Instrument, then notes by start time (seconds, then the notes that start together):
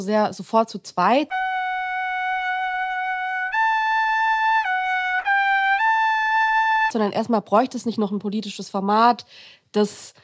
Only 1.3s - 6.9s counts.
trumpet
1.30 F#5
3.52 A5
4.64 F#5
5.24 G5
5.78 A5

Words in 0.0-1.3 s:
sehr sofort zu zweit,